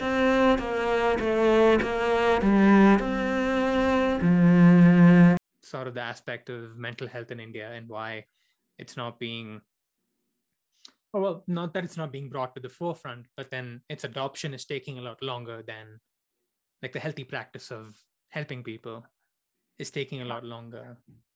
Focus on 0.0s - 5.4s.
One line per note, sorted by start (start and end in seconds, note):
0.00 0.58 C4
0.58 1.18 A#3
1.19 1.79 A3
1.82 2.41 A#3
2.41 2.99 G3
2.99 4.19 C4
4.21 5.37 F3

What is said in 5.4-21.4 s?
sort of the aspect of mental health in india and why it's not being or well not that it's not being brought to the forefront but then its adoption is taking a lot longer than like the healthy practice of helping people is taking a lot longer